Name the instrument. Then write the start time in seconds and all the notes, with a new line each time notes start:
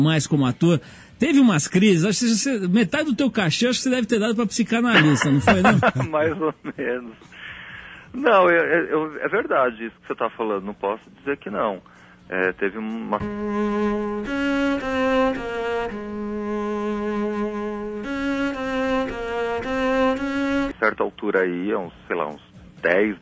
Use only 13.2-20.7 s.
cello
13.20 G#3
14.26 C#4
14.81 C4
15.36 A#3
15.89 G#3
18.04 C#4
18.54 C4
19.09 A#3
19.64 C4
20.17 C#4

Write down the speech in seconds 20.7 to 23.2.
certa altura aí, uns, sei lá, uns 10,